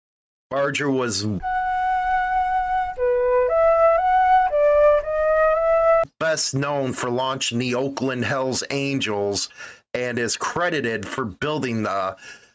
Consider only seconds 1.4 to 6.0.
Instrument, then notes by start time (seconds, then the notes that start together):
flute
1.40 F#5
2.97 B4
3.48 E5
3.97 F#5
4.50 D5
5.03 D#5
5.54 E5